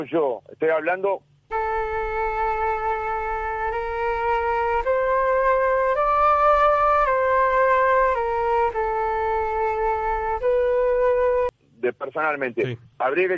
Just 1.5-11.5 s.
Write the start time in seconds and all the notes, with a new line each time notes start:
1.50 A4
3.71 A#4
4.84 C5
5.95 D5
7.05 C5
8.14 A#4
8.73 A4
10.40 B4